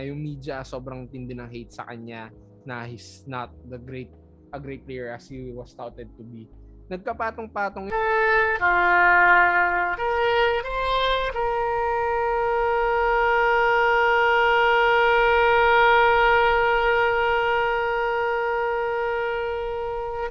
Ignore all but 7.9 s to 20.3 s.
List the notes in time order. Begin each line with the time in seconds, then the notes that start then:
7.90 A4
8.59 F4
9.98 A#4
10.63 C5
11.34 A#4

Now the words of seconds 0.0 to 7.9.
yung media sobrang tindi ng hate sa kanya na he's not the great a great player as he was touted to be. Nagkapatong-patong